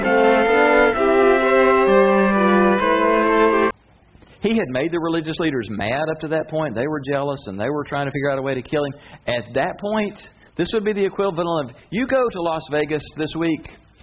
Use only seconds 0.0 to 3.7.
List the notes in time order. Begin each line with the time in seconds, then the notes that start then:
0.00 A3 C4 A4 F5
0.46 B3 D4
0.94 C4 E4 G4 E5
1.17 F4
1.39 G4 C5
1.86 G3 D5
2.32 F4 B4
2.78 A3 E4 C5
3.27 A4
3.50 G4